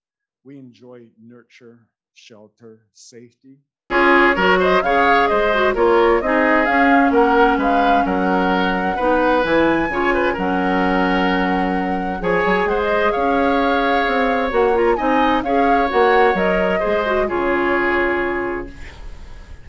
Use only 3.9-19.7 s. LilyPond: <<
  \new Staff \with { instrumentName = "flute" } { \time 4/4 \tempo 4 = 130 cis''4. dis''8 f''4 dis''4 | cis''4 dis''4 f''4 fis''4 | f''4 fis''2. | gis''2 fis''2~ |
fis''2 gis''4 fis''16 dis''8. | f''2. fis''8 ais''8 | gis''4 f''4 fis''4 dis''4~ | dis''4 cis''2. | }
  \new Staff \with { instrumentName = "oboe" } { \time 4/4 gis'4 ais'8 c''8 cis''4 c''4 | ais'4 gis'2 ais'4 | b'4 ais'2 b'4~ | b'4 cis''8 b'8 ais'2~ |
ais'2 cis''4 c''4 | cis''1 | dis''4 cis''2. | c''4 gis'2. | }
  \new Staff \with { instrumentName = "clarinet" } { \time 4/4 f'4 fis'4 gis'4. fis'8 | f'4 dis'4 cis'2~ | cis'2. dis'4 | e'4 f'4 cis'2~ |
cis'2 gis'2~ | gis'2. fis'8 f'8 | dis'4 gis'4 fis'4 ais'4 | gis'8 fis'8 f'2. | }
  \new Staff \with { instrumentName = "bassoon" } { \time 4/4 cis'4 fis4 cis4 gis4 | ais4 c'4 cis'4 ais4 | gis4 fis2 b4 | e4 cis4 fis2~ |
fis2 f8 fis8 gis4 | cis'2 c'4 ais4 | c'4 cis'4 ais4 fis4 | gis4 cis2. | }
>>